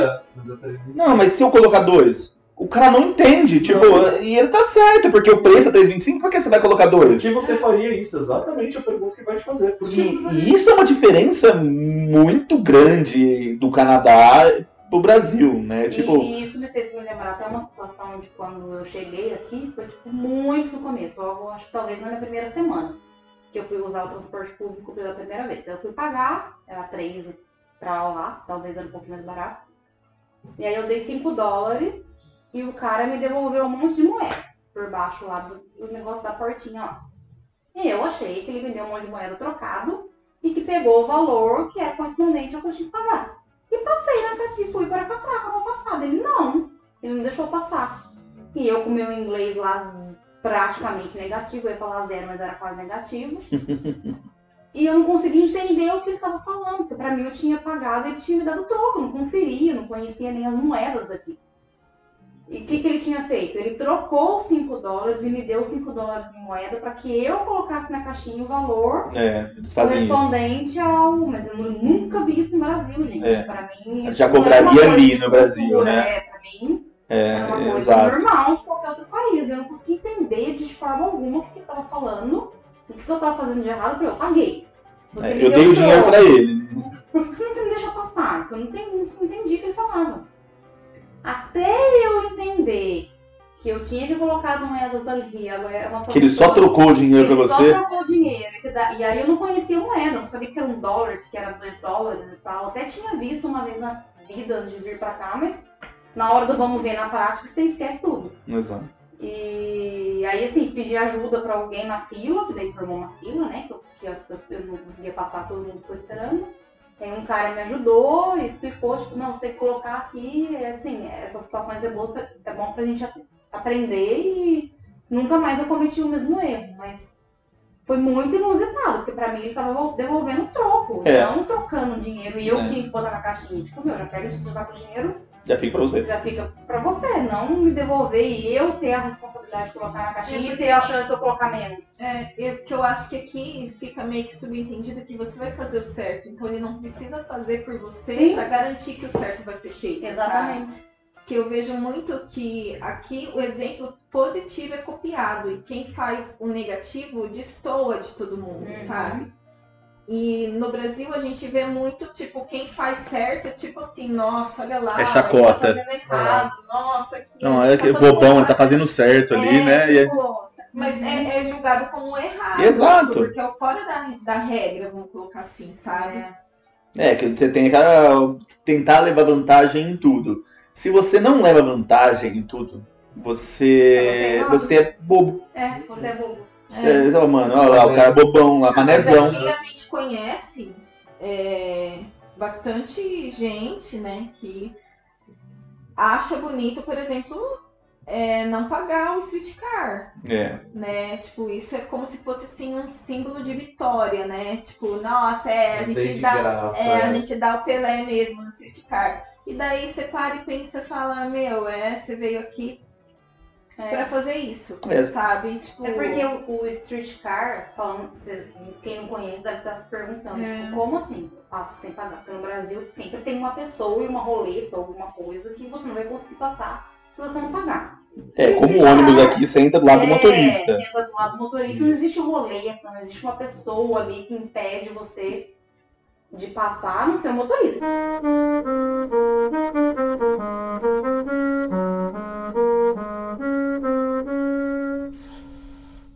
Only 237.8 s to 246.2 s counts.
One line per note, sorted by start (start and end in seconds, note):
237.80 238.21 D#4
238.21 238.63 D4
238.63 239.07 C4
239.10 239.50 A#3
239.50 239.72 D#4
239.73 239.94 D4
239.95 240.16 C4
240.19 240.37 A#3
240.37 240.80 G#3
240.81 241.02 A#3
241.02 241.23 C4
241.25 241.68 C#4
241.70 242.12 F#3
242.12 242.53 G#3
242.53 242.94 A#3
242.94 243.37 G#3
243.37 243.81 C#4
243.81 244.24 C4
244.24 245.10 C#4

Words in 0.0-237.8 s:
é, mas é 3,25. Não, mas se eu colocar dois? O cara não entende, tipo, Não. e ele tá certo, porque o preço é 3,25, por que você vai colocar Por dois? que você faria isso? Exatamente a pergunta que vai te fazer. Por que E, e isso é uma diferença muito grande do Canadá pro Brasil, né? E- Tipo, e, isso me fez me lembrar até uma situação de quando eu cheguei aqui, foi tipo muito no começo, eu acho que talvez na minha primeira semana, que eu fui usar o transporte público pela primeira vez. Eu fui pagar, era 3 e trau lá, talvez era um pouquinho mais barato. E aí eu dei 5 dólares e o cara me devolveu um monte de moeda por baixo lá do, do negócio da portinha lá. E eu achei que ele vendeu um monte de moeda trocado e que pegou o valor que era correspondente ao que eu tinha que pagar. E passei na e fui para a catraca pra passar. Ele não, ele não deixou passar. E eu com meu inglês lá praticamente negativo, eu ia falar zero, mas era quase negativo. e eu não conseguia entender o que ele estava falando, porque pra mim eu tinha pagado e ele tinha me dado troco, eu não conferia, não conhecia nem as moedas daqui. E o que, que ele tinha feito? Ele trocou os 5 dólares e me deu os 5 dólares em moeda para que eu colocasse na caixinha o valor é, fazem isso. correspondente ao. Mas eu nunca vi isso no Brasil, gente. É. Pra mim. Já é cobraria ali no Brasil, cultura, né? É, pra mim É, era uma coisa exato. normal de qualquer outro país. Eu não consegui entender de forma alguma o que, que ele tava falando, o que, que eu tava fazendo de errado, porque eu paguei. É, eu dei o dinheiro pra ele. Por que você não quer me deixar passar? Porque eu não entendi, não entendi o que ele falava. Até eu entender que eu tinha que colocar as moedas ali. É Que ele só trocou o dinheiro pra ele você. só trocou o dinheiro. E aí eu não conhecia moeda, não sabia que era um dólar, que era dois dólares e tal. Até tinha visto uma vez na vida antes de vir pra cá, mas na hora do vamos ver na prática, você esquece tudo. Exato. E aí, assim, pedi ajuda pra alguém na fila, que daí formou uma fila, né? Que, eu, que as pessoas, eu não conseguia passar, todo mundo ficou esperando. Aí um cara me ajudou e explicou, tipo, não, você tem que colocar aqui, é assim, essas situações é bom, é bom pra gente ap- aprender e nunca mais eu cometi o mesmo erro. Mas foi muito inusitado, porque pra mim ele tava vol- devolvendo troco, É. não trocando dinheiro. E eu É. tinha que botar na caixinha, tipo, meu, já pega já tá com o dinheiro, Já fica pra você. já fica pra você, não me devolver e eu ter a responsabilidade de colocar na caixinha e ter a chance de eu colocar menos. É, eu, que eu acho que aqui fica meio que subentendido que você vai fazer o certo. Então ele não precisa fazer por você Sim. pra garantir que o certo vai ser feito. sabe? Exatamente. que eu vejo muito que aqui o exemplo positivo é copiado e quem faz o negativo destoa de todo mundo, Uhum. sabe? E no Brasil a gente vê muito, tipo, quem faz certo é tipo assim, nossa, olha lá, É ele chacota. tá fazendo errado, nossa, que Não, ele é tá bobão, ele tá fazendo certo ali, É, né? É- tipo, mas é, é julgado como errado. Exato. Porque é o fora da, da regra, vamos colocar assim, sabe? É. É, que você tem aquela. tentar levar vantagem em tudo. Se você não leva vantagem em tudo, você. É você é bobo. É, você é bobo. Você, ó, mano, olha lá, o cara bobão lá, Mas manezão. aqui a gente conhece é, bastante gente, né, que acha bonito, por exemplo, é, não pagar o streetcar, É. né? Tipo, isso é como se fosse assim um símbolo de vitória, né? Tipo, nossa, é, a Bem gente dá, graça. é, a é. gente dá o Pelé mesmo no streetcar. E daí você para e pensa e fala, meu, é, você veio aqui É. pra fazer isso, É. sabe? Tipo, É porque o, o streetcar, falando, quem não conhece deve estar se perguntando, É. tipo, como assim? Passa sem pagar? Porque no Brasil sempre tem uma pessoa e uma roleta, alguma coisa que você não vai conseguir passar se você não pagar. É, como o ônibus aqui, você entra do lado do motorista. É, entra do lado do motorista, não existe roleta, não existe uma pessoa ali que impede você de passar no seu motorista.